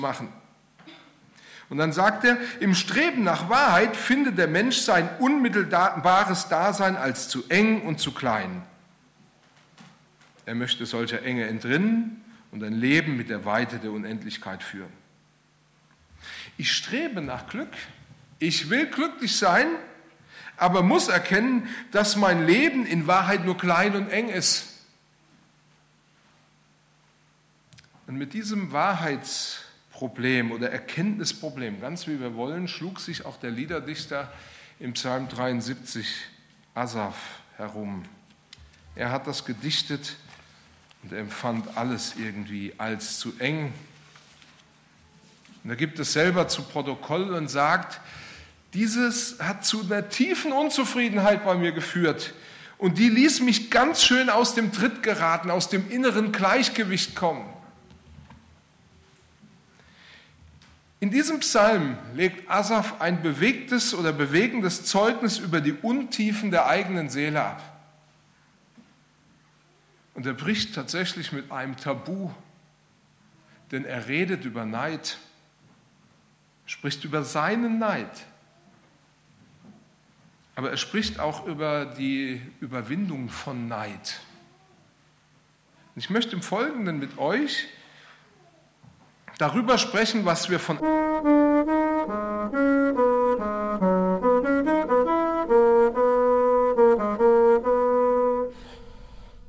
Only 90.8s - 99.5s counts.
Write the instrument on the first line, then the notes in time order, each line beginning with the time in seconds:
bassoon
90.80 D#4
91.23 D4
91.65 D#4
92.07 G#3
92.52 C#4
92.94 B3
93.38 G#3
93.79 F#3
94.20 B3
94.42 C#4
94.65 D#4
94.88 B3
95.04 E4
95.48 A#3
95.94 B3
96.75 A#3
96.97 G#3
97.17 A#3
97.63 B3